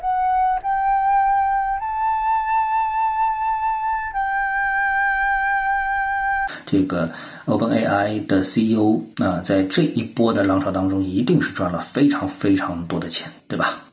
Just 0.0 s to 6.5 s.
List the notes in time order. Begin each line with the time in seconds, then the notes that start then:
0.00 F#5
0.63 G5
1.79 A5
4.13 G5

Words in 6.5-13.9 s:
这个 OpenAI 的 CEO 啊，在这一波的浪潮当中，一定是赚了非常非常多的钱，对吧？